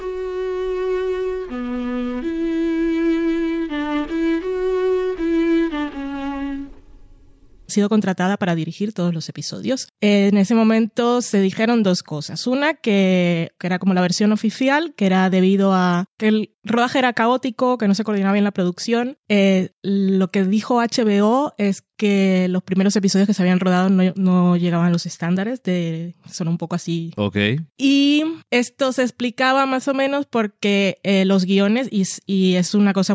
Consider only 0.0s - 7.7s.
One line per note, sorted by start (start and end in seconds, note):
0.00 1.48 F#4
1.49 2.22 B3
2.22 3.69 E4
3.69 4.06 D4
4.09 4.41 E4
4.41 5.15 F#4
5.18 5.71 E4
5.71 5.89 D4
5.93 6.67 C#4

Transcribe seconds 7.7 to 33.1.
sido contratada para dirigir todos los episodios. En ese momento se dijeron dos cosas. Una, que, que era como la versión oficial, que era debido a que el rodaje era caótico, que no se coordinaba bien la producción. Eh, lo que dijo HBO es que los primeros episodios que se habían rodado no, no llegaban a los estándares, de, son un poco así Ok. y esto se explicaba más o menos porque eh, los guiones, y, es una cosa